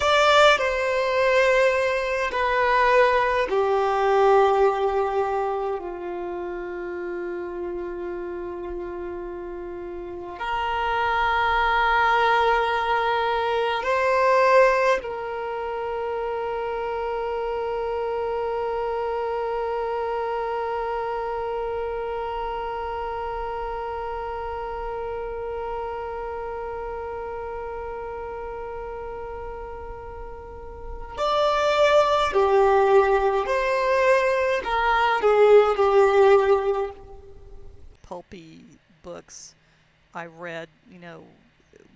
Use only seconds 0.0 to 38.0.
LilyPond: \new Staff \with { instrumentName = "violin" } { \time 4/4 \tempo 4 = 52 d''8 c''4. b'4 g'4~ | g'4 f'2.~ | f'4 ais'2. | c''4 ais'2.~ |
ais'1~ | ais'1~ | ais'2. d''4 | g'4 c''4 ais'8 gis'8 g'4 | }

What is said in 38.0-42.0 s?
pulpy books I read, you know,